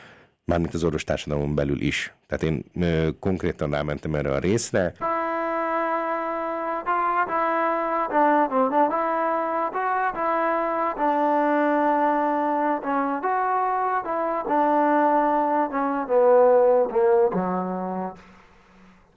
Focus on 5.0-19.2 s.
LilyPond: \new Staff \with { instrumentName = "trombone" } { \time 4/4 \tempo 4 = 146 e'1~ | e'8 f'4 e'2 d'8~ | d'8 c'8 d'8 e'2 fis'8~ | fis'8 e'2 d'4.~ |
d'2. cis'4 | fis'2 e'4 d'4~ | d'2 cis'4 b4~ | b4 ais4 fis2 | }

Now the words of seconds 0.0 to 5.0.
mármint az orvostársadalmon belül is. Tehát én ö, konkrétan rámentem erre a részre,